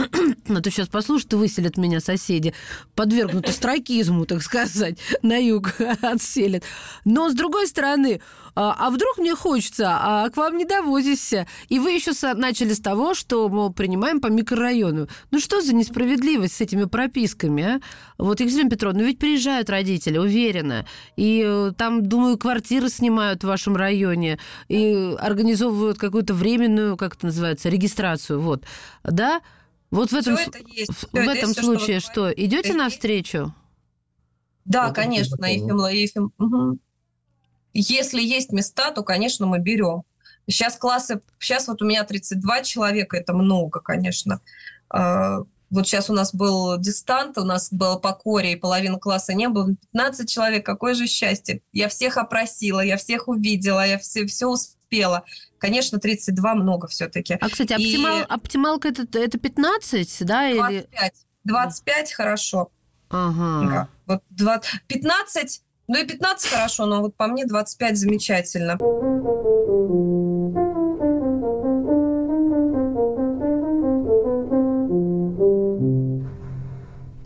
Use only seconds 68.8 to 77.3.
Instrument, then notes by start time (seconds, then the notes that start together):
tuba
68.80 A#3
69.00 C4
69.24 A#3
69.43 A3
69.66 G3
69.87 F3
70.55 F4
70.73 E4
70.99 D4
71.20 C4
71.42 A#3
71.62 C4
71.87 D4
72.28 D#4
72.50 D4
72.73 C4
72.94 A#3
73.16 C4
73.40 D4
73.61 D#4
73.81 C4
74.06 A3
74.23 B3
74.49 C4
74.88 F3
75.38 G3
75.78 C3